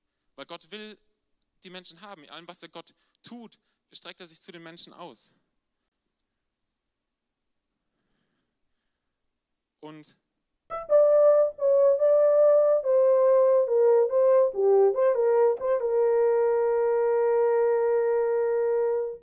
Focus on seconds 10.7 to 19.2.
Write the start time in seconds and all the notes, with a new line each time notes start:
10.70 E5
10.89 D5
11.58 C#5
11.98 D5
12.83 C5
13.67 A#4
14.09 C5
14.53 G4
14.94 C5
15.14 A#4
15.60 C5
15.80 A#4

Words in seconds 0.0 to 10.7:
Weil Gott will die Menschen haben. In allem, was er Gott tut, streckt er sich zu den Menschen aus. Und